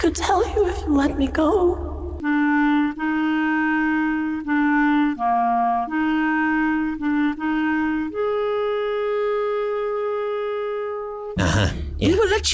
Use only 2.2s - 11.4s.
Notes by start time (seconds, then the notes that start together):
2.20 D4
2.95 D#4
4.44 D4
5.16 A#3
5.87 D#4
6.98 D4
7.37 D#4
8.10 G#4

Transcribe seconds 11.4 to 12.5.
Uh-huh. We will let